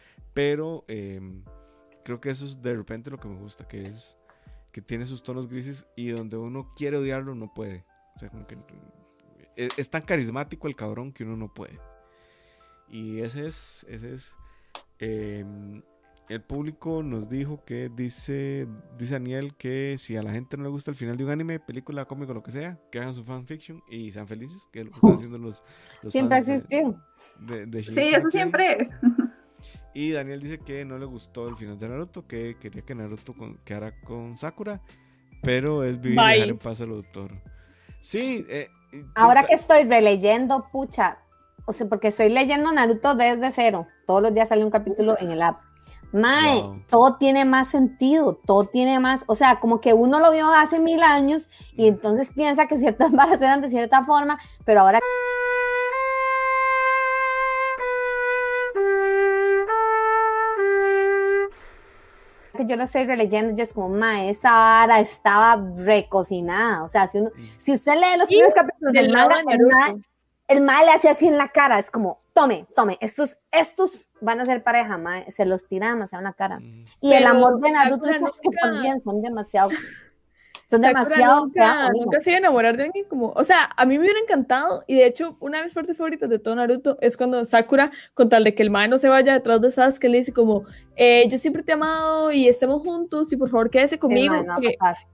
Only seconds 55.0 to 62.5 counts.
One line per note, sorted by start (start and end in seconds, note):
55.00 55.91 B4
55.91 57.78 C5
57.78 58.72 B4
58.75 59.67 G4
59.67 60.57 A4
60.57 61.51 G4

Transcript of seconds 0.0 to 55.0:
pero em, creo que eso es de repente lo que me gusta, que es que tiene sus tonos grises y donde uno quiere odiarlo no puede. O sea, como que e, es, tan carismático el cabrón que uno no puede. Y ese es, ese es. Em, el público nos dijo que dice, dice Daniel que si a la gente no le gusta el final de un anime, película, cómico, lo que sea, que hagan su fanfiction y sean felices, que es lo que están haciendo los, Siempre existió. sí, eso siempre. Y Daniel dice que no le gustó el final de Naruto, que quería que Naruto quedara con Sakura, pero es vivir y dejar en paz al doctor. Sí. Eh, Ahora que estoy releyendo, pucha, o sea, porque estoy leyendo Naruto desde cero. Todos los días sale un capítulo en el app. Mae, todo tiene más sentido, todo tiene más, o sea, como que uno lo vio hace mil años y entonces piensa que ciertas varas eran de cierta forma, pero ahora